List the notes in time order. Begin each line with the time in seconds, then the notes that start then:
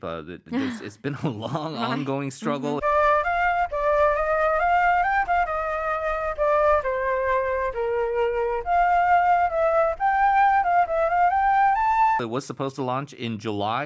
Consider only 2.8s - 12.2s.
2.81 D5
3.23 F5
3.71 D5
4.15 D#5
4.59 F5
5.03 G5
5.27 F5
5.45 D#5
6.37 D5
6.83 C5
7.73 A#4
8.64 F5
9.49 E5
9.99 G5
10.63 F5
10.86 E5
11.09 F5
11.30 G5
11.74 A5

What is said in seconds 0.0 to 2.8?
Uh, that it's, it's been a long, ongoing struggle.